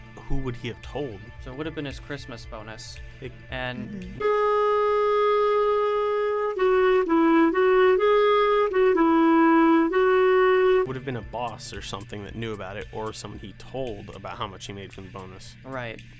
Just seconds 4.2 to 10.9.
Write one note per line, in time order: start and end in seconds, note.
4.20 6.56 G#4
6.56 7.04 F#4
7.06 7.52 E4
7.52 7.97 F#4
7.97 8.69 G#4
8.71 8.94 F#4
8.94 9.90 E4
9.90 10.85 F#4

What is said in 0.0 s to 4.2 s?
who would he have told? so it would have been his christmas bonus It and mm-hmm.